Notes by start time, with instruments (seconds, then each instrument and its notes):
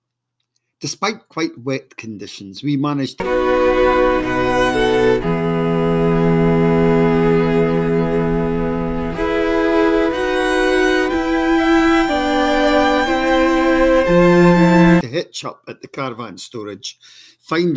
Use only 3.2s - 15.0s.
3.20 cello B3, viola D#4, violin F#4 B4
4.22 cello B2, violin B4 F#5
4.72 violin A4
5.21 cello E3, viola B3, violin G#4 E5
9.13 cello E4, viola G#4, violin B4
10.11 cello D#4, viola F#4, violin F#5
11.09 viola E4, cello E4, violin G5
11.57 violin E5
12.08 cello B3, viola D4, violin D5
13.05 cello C4, viola E4, violin C5
14.05 cello F3, viola F4, violin A5
14.56 viola E4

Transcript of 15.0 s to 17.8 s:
to hitch up at the caravan storage, find